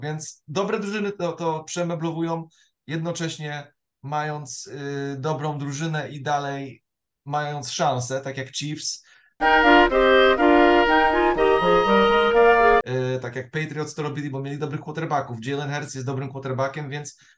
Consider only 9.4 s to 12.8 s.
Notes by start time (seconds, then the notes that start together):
9.40 D#4 A#4 G5
9.63 D4 F4 F5
9.89 C4 G4 C5 D#5
10.36 D4 F4 A#4 F5
10.87 D#4 G5
11.11 F4 G#5
11.35 D#3 G4 D#5 A#5
11.60 F3 G#4
11.85 G3 A#4
12.08 G#3
12.32 A#3 D5 F5
12.59 G#4